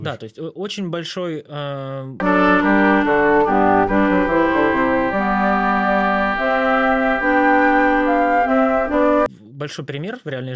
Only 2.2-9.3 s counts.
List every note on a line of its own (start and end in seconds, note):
2.20 2.62 F#3
2.20 3.45 D4
2.20 2.63 A4
2.20 2.61 D5
2.61 3.04 G3
2.61 3.05 G4
2.61 3.03 A#4
3.04 3.46 D3
3.04 3.44 F#4
3.04 3.46 A4
3.44 3.88 G2
3.44 3.87 B3
3.44 3.85 D4
3.44 3.87 G4
3.87 4.09 G3
3.87 4.29 D4
3.87 9.26 G4
3.87 4.29 B4
4.09 4.26 F#3
4.26 4.47 E3
4.26 5.13 E4
4.26 5.11 C5
4.53 4.71 D3
4.71 5.11 C3
5.11 6.36 G3
5.11 6.37 B3
5.11 6.36 D5
6.37 7.20 C4
6.37 7.20 E5
7.20 8.45 B3
7.20 8.42 D4
7.20 8.03 G5
8.06 8.47 F5
8.42 8.83 C4
8.42 8.88 C4
8.42 8.88 E5
8.86 9.26 B3
8.86 9.26 D4
8.86 9.26 D5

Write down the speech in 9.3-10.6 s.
большой пример в реальной